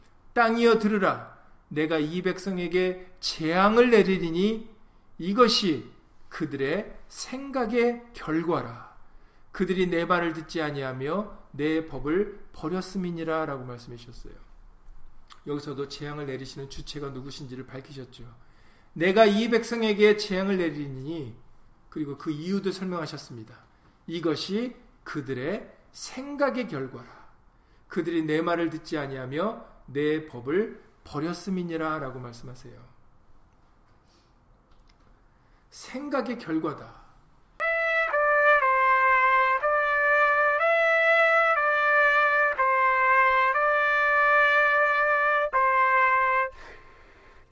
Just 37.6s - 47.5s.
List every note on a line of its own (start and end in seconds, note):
37.60 38.09 E5
38.11 38.61 D5
38.61 39.59 C5
39.61 40.59 D5
40.59 41.55 E5
41.55 42.54 D5
42.58 43.53 C5
43.53 45.50 D5
45.53 46.52 C5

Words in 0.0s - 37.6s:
땅이여 들으라 내가 이 백성에게 재앙을 내리리니 이것이 그들의 생각의 결과라. 그들이 내 말을 듣지 아니하며 내 법을 버렸음이니라 라고 말씀해 주셨어요. 여기서도 재앙을 내리시는 주체가 누구신지를 밝히셨죠. 내가 이 백성에게 재앙을 내리니 그리고 그 이유도 설명하셨습니다. 이것이 그들의 생각의 결과라. 그들이 내 말을 듣지 아니하며 내 법을 버렸음이니라 라고 말씀하세요. 생각의 결과다.